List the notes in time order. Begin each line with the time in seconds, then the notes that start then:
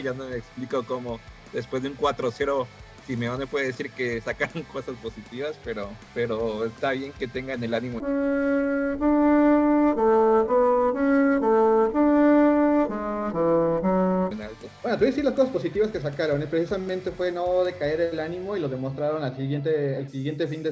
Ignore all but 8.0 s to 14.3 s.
8.00 C#4
8.99 D4
9.95 A3
10.47 B3
10.93 C#4
11.40 A3
11.93 D4
12.88 G#3
13.32 E3
13.82 F#3